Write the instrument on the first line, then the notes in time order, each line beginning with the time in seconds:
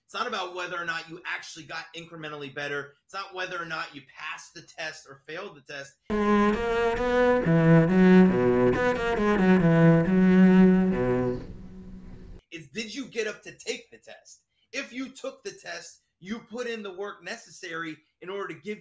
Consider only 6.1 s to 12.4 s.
cello
6.10 G#3
6.54 A#3
6.97 B3
7.45 E3
7.88 F#3
8.29 B2
8.75 B3
8.96 A#3
9.17 G#3
9.38 F#3
9.60 E3
10.06 F#3
10.91 B2